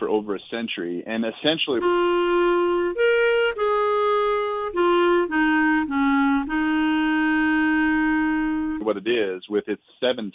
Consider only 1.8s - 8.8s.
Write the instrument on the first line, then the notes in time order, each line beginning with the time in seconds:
clarinet
1.80 F4
2.95 A#4
3.56 G#4
4.73 F4
5.27 D#4
5.86 C#4
6.47 D#4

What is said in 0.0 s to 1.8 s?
for over a century. And essentially,